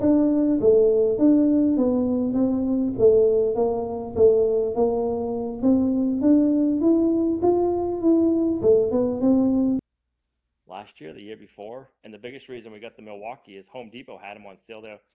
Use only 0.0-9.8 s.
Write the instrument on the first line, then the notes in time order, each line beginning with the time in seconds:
tuba
0.00 D4
0.61 A3
1.18 D4
1.77 B3
2.34 C4
2.98 A3
3.55 A#3
4.15 A3
4.74 A#3
5.62 C4
6.21 D4
6.80 E4
7.42 F4
8.01 E4
8.62 A3
8.91 B3
9.21 C4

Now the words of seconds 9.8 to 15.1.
last year, the year before. And the biggest reason we got the Milwaukee is Home Depot had them on sale there.